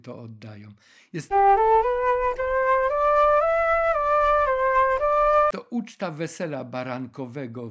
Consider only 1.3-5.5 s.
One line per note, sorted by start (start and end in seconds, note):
1.30 1.56 G4
1.56 1.82 A4
1.82 2.35 B4
2.37 2.89 C5
2.89 3.41 D5
3.41 3.93 E5
3.93 4.46 D5
4.46 4.98 C5
4.99 5.51 D5